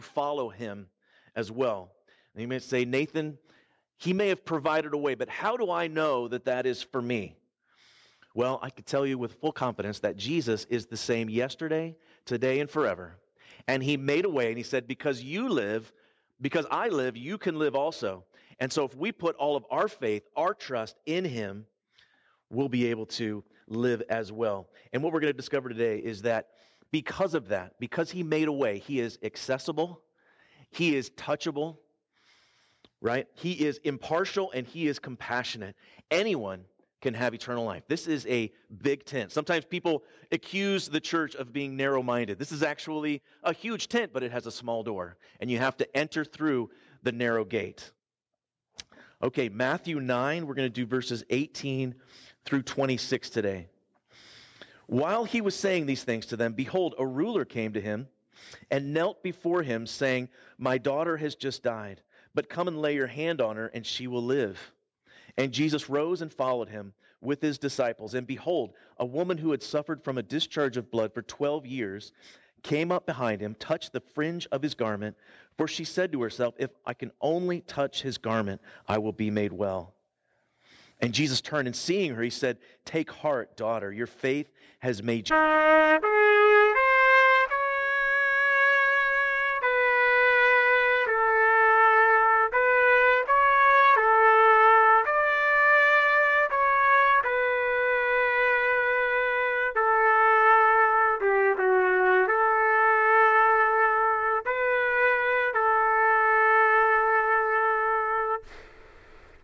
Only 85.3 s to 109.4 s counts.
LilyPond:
\new Staff \with { instrumentName = "trumpet" } { \time 4/4 \tempo 4 = 83 dis'4 gis'4 c''4 cis''4~ | cis''2 b'2 | a'2 b'4 cis''4 | a'4. d''2 cis''8~ |
cis''8 b'2.~ b'8 | a'2 g'8 fis'4 a'8~ | a'2~ a'8 b'4. | a'1 | }